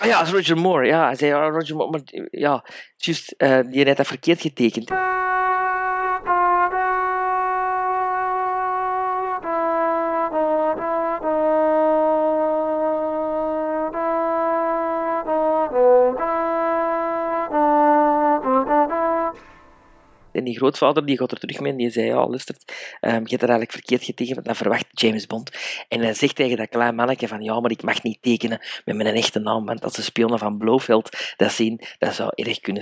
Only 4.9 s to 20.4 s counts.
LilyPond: \new Staff \with { instrumentName = "trombone" } { \time 4/4 \tempo 4 = 133 fis'2. f'4 | fis'1~ | fis'2 e'2 | dis'4 e'4 dis'2~ |
dis'1 | e'2. dis'4 | b4 e'2. | d'2 c'8 d'8 e'4 | }